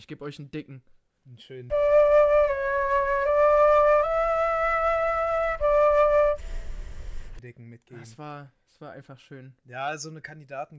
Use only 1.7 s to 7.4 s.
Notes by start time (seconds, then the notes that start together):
1.70 D5
2.48 C#5
3.25 D5
4.02 E5
5.59 D5